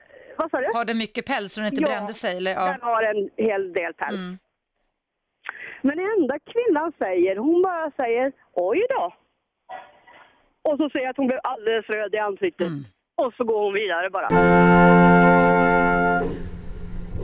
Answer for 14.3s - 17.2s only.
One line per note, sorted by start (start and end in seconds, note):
14.30 16.20 F3
14.30 16.21 C4
14.30 16.20 A4
14.30 16.23 F5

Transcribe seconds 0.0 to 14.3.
Vad sa du? Har den mycket päls så den inte ja, brände sig? Eller? Ja, den har en hel del päls. Mm. Men det enda kvinnan säger, hon bara säger oj då. Och så säger att hon blev alldeles röd i ansiktet. Mm. Och så går hon vidare bara.